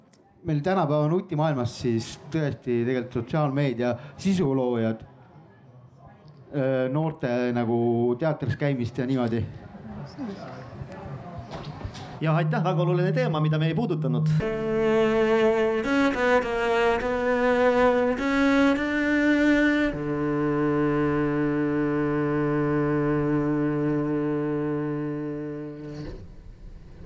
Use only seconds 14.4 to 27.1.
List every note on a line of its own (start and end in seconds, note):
14.40 15.84 A3
15.84 16.13 C#4
16.14 16.42 B3
16.42 17.00 A#3
17.01 18.17 B3
18.18 18.76 C#4
18.76 19.92 D4
19.93 26.04 D3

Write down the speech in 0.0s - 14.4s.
meil tänapäeva nutimaailmas siis tõesti tegelikult sotsiaalmeedia sisuloojad noorte nagu teatris käimist ja niimoodi? ja aitäh, väga oluline teema, mida me ei puudutanud.